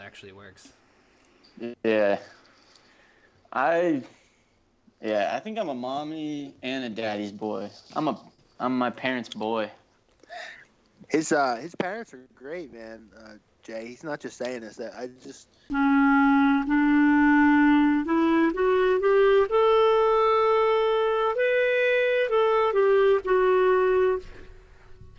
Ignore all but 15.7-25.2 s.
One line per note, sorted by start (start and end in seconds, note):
15.70 16.64 C#4
16.66 18.05 D4
18.05 18.52 E4
18.53 18.99 F#4
18.99 19.46 G4
19.49 21.35 A4
21.35 22.29 B4
22.29 22.73 A4
22.73 23.20 G4
23.24 24.18 F#4